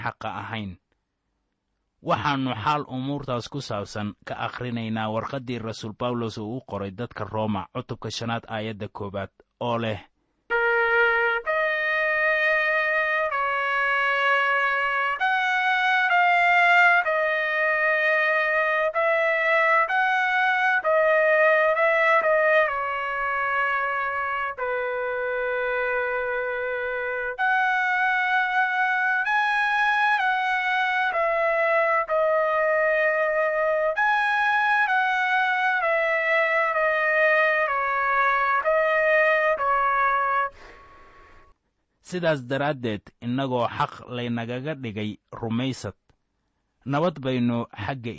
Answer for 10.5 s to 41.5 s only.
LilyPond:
\new Staff \with { instrumentName = "trumpet" } { \time 4/4 \tempo 4 = 64 ais'4 dis''2 cis''4~ | cis''4 fis''4 f''4 dis''4~ | dis''4 e''4 fis''4 dis''4 | e''8 dis''8 cis''2 b'4~ |
b'2 fis''2 | gis''4 fis''4 e''4 dis''4~ | dis''4 gis''4 fis''4 e''4 | dis''4 cis''4 dis''4 cis''4 | }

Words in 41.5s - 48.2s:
sidaas daraaddeed innagoo xaq laynagaga dhigay rumaysad nabad baynu xagga